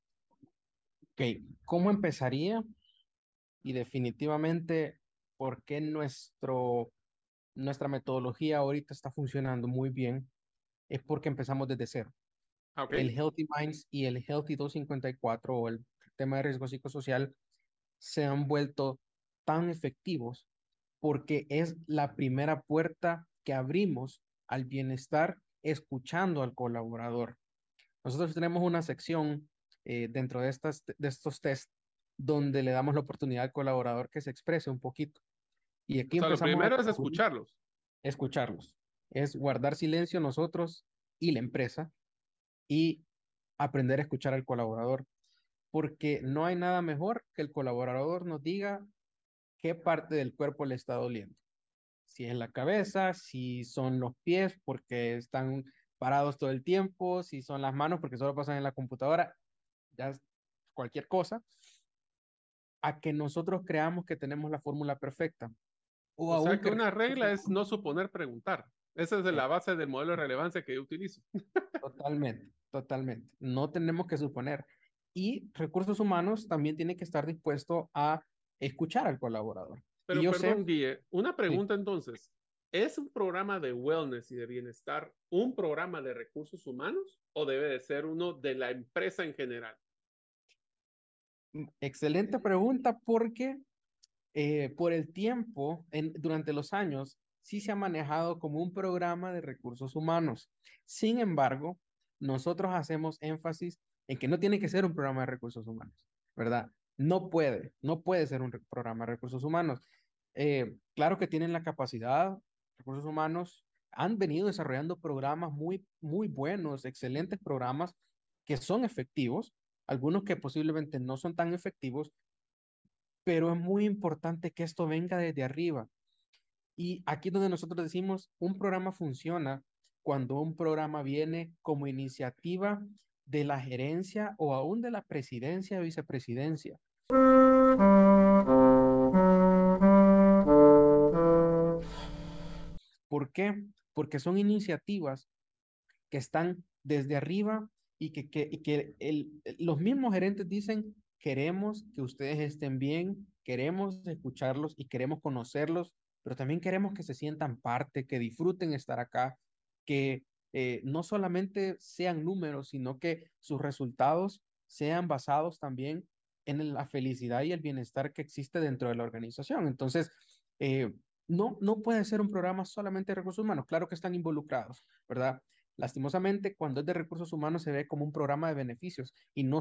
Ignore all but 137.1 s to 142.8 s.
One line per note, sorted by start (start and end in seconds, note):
137.10 137.77 C4
137.77 138.44 G3
138.44 139.11 C3
139.12 139.78 F#3
139.79 140.44 G3
140.44 141.11 D3
141.11 141.78 E3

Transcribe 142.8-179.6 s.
¿Por qué? Porque son iniciativas que están desde arriba y que, que, que el, los mismos gerentes dicen, queremos que ustedes estén bien, queremos escucharlos y queremos conocerlos, pero también queremos que se sientan parte, que disfruten estar acá, que eh, no solamente sean números, sino que sus resultados sean basados también en la felicidad y el bienestar que existe dentro de la organización. Entonces, eh, no, no puede ser un programa solamente de recursos humanos, claro que están involucrados, ¿verdad? Lastimosamente, cuando es de recursos humanos se ve como un programa de beneficios y no